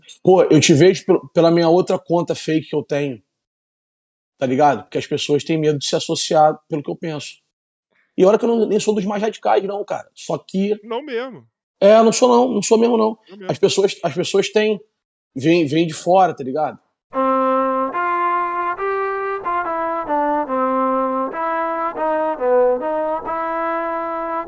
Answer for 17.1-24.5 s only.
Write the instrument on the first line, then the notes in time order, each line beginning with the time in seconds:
trombone
17.13 C4
17.92 F4
18.77 G4
19.44 F4
19.65 E4
20.06 D4
20.47 C4
21.32 E4
21.96 D#4
22.38 B3
22.80 D#4
23.26 E4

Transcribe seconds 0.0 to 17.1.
pô, eu te vejo pel- pela minha outra conta fake que eu tenho. Tá ligado? Porque as pessoas têm medo de se associar pelo que eu penso. E olha que eu não, nem sou dos mais radicais, não, cara. Só que. Não mesmo. É, não sou não, não sou mesmo, não. Não mesmo. As pessoas, as pessoas têm. Vêm vêm de fora, tá ligado?